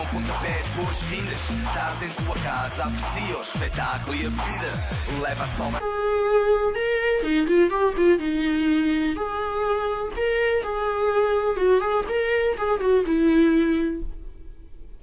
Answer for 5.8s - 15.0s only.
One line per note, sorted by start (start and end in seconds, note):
5.80 6.75 G#4
6.75 7.23 A#4
7.23 7.47 D#4
7.47 7.70 F4
7.70 7.94 G4
7.97 8.19 F4
8.19 9.15 D#4
9.15 10.12 G#4
10.16 10.63 A#4
10.63 11.56 G#4
11.56 11.80 F#4
11.80 12.04 G#4
12.08 12.57 A#4
12.57 12.80 G#4
12.80 13.04 F#4
13.05 14.02 E4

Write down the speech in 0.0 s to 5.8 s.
pontapé de boas-vindas? Estás em tua casa, aprecia o espetáculo e a vida. Leva a soma